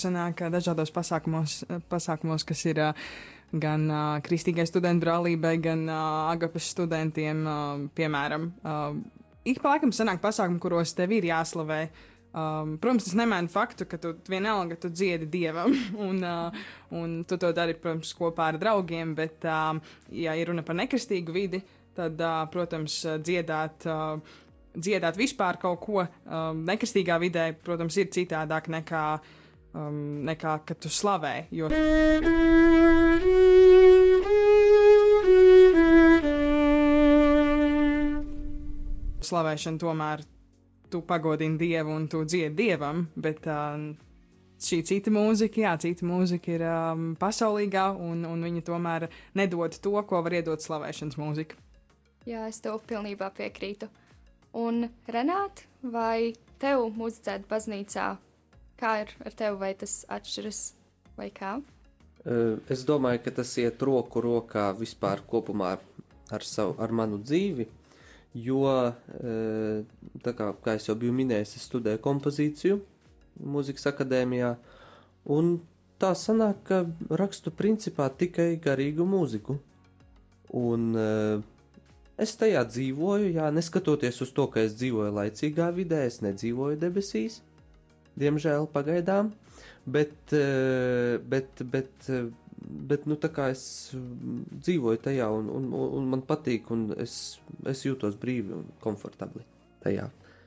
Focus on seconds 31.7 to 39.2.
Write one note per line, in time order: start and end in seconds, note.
31.70 32.20 D#4
32.23 33.20 E4
33.20 34.20 F#4
34.23 35.23 G#4
35.23 35.73 F#4
35.73 36.21 E4
36.21 38.21 D4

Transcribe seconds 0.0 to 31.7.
sanāk dažādos pasākumos, pasākumos kas ir uh, gan uh, Kristīgai studentu brālībai, gan uh, Agapes studentiem, uh, piemēram. Uh, ik pa laikam sanāk pasākumi, kuros tev ir jāslavē. Um, protams, tas nemaina faktu, ka tu vienalga tu dziedi dievam, un, uh, un tu to dari, protams, kopā ar draugiem, bet, uh, ja ir runa par nekristīgu vidi, tad, uh, protams, dziedāt uh, dziedāt vispār kaut ko um, nekristīgā vidē, protams, ir citādāk nekā, um, nekā kad tu slavē, jo